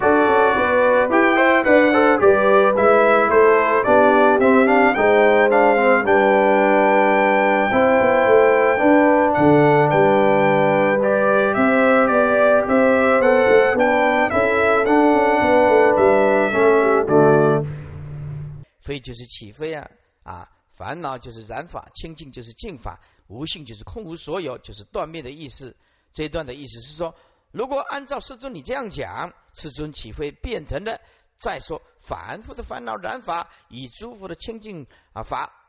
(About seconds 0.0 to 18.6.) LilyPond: <<
  \new Staff \with { instrumentName = "trumpet" } { \time 4/4 \tempo 4 = 109 d''2 g''4 fis''4 | d''4 e''4 c''4 d''4 | e''8 f''8 g''4 f''4 g''4~ | g''1~ |
g''4 fis''4 g''2 | d''4 e''4 d''4 e''4 | fis''4 g''4 e''4 fis''4~ | fis''4 e''2 d''4 | }
  \new Staff \with { instrumentName = "horn" } { \time 4/4 a'4 b'4. e''8 d''8 c''8 | b'2 a'4 g'4~ | g'4 c''2 b'4~ | b'2 c''2 |
b'4 a'4 b'2~ | b'4 c''4 d''4 c''4~ | c''4 b'4 a'2 | b'2 a'8 g'8 fis'4 | }
  \new Staff \with { instrumentName = "trombone" } { \time 4/4 fis'2 g'8 c''8 b'8 a'8 | g'4 e'2 d'4 | c'8 d'8 dis'4 d'8 c'8 d'4~ | d'2 e'2 |
d'1 | g'1 | a'4 d'4 e'4 d'4~ | d'2 cis'4 a4 | }
  \new Staff \with { instrumentName = "tuba" } { \time 4/4 d'8 cis'8 b4 e'4 d'4 | g4 gis4 a4 b4 | c'4 gis2 g4~ | g2 c'8 b8 a4 |
d'4 d4 g2~ | g4 c'4 b4 c'4 | b8 a8 b4 cis'4 d'8 cis'8 | b8 a8 g4 a4 d4 | }
>>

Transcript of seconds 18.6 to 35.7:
非就是起飞啊啊！烦恼就是染法，清净就是净法，无性就是空无所有，就是断灭的意思。这一段的意思是说，如果按照世尊你这样讲，世尊岂会变成了再说凡夫的烦恼染法，以诸佛的清净啊法